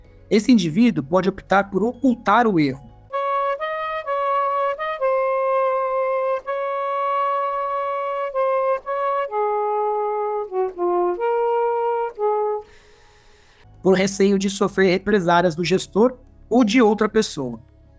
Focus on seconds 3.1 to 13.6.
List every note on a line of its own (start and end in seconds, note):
3.10 3.58 C#5
3.58 4.04 D#5
4.04 4.75 C#5
4.77 4.99 D#5
4.99 6.42 C5
6.44 8.32 C#5
8.32 8.79 C5
8.84 9.27 C#5
9.27 10.46 G#4
10.47 10.70 F#4
10.73 11.17 F4
11.17 12.12 A#4
12.16 12.64 G#4